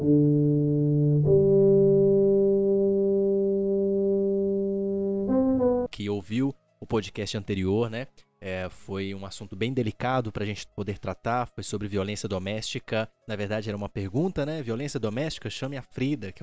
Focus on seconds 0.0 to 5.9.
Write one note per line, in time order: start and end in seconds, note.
0.00 1.24 D3
1.25 5.27 G3
5.27 5.58 C4
5.58 5.86 B3